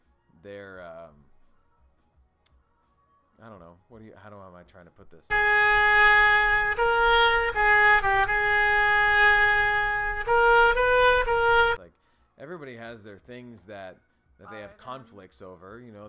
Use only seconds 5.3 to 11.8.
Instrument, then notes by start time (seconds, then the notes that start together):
oboe
5.30 G#4
6.77 A#4
7.54 G#4
8.02 G4
8.27 G#4
10.27 A#4
10.75 B4
11.26 A#4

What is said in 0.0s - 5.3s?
their um i don't know what do you how do am i trying to put this?